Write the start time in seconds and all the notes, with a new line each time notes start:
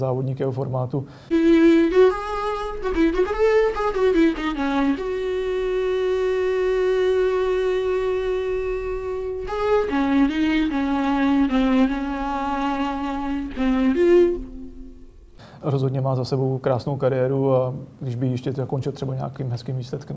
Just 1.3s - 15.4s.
1.30 E4
1.91 F#4
2.10 G#4
2.82 F#4
2.94 E4
3.14 F#4
3.26 G#4
3.33 A4
3.75 G#4
3.94 F#4
4.14 E4
4.37 D#4
4.55 C#4
4.97 F#4
9.47 G#4
9.89 C#4
10.29 D#4
10.70 C#4
11.49 C4
11.88 C#4
13.56 C4
13.95 F4